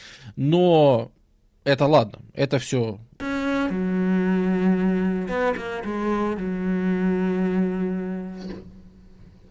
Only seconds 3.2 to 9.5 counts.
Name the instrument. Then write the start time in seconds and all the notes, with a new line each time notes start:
cello
3.20 C#4
3.69 F#3
5.28 B3
5.56 A#3
5.84 G#3
6.36 F#3